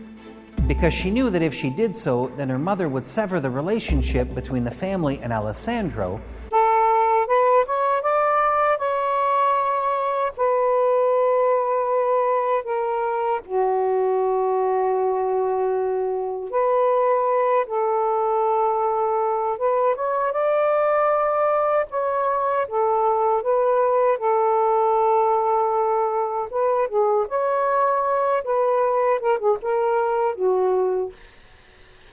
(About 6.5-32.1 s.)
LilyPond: \new Staff \with { instrumentName = "saxophone" } { \time 4/4 \tempo 4 = 78 a'4 b'8 cis''8 d''4 cis''4~ | cis''4 b'2. | ais'4 fis'2.~ | fis'4 b'4. a'4.~ |
a'4 b'8 cis''8 d''2 | cis''4 a'4 b'4 a'4~ | a'2 b'8 gis'8 cis''4~ | cis''8 b'4 ais'16 gis'16 ais'4 fis'4 | }